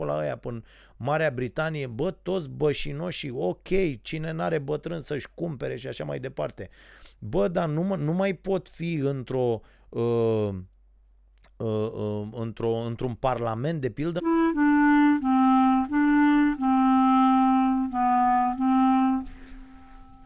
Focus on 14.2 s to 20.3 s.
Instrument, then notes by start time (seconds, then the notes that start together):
clarinet
14.20 E4
14.53 D4
15.19 C4
15.88 D4
16.57 C4
17.89 B3
18.55 C4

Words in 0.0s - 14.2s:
la aia până Marea Britanie, bă, toți bășinoși, ok, cine n-are bătrân să-și cumpere și așa mai departe. Bă, dar nu, nu mai pot fi într-o... Uh, Uh, uh, într-o, într-un parlament, de pildă,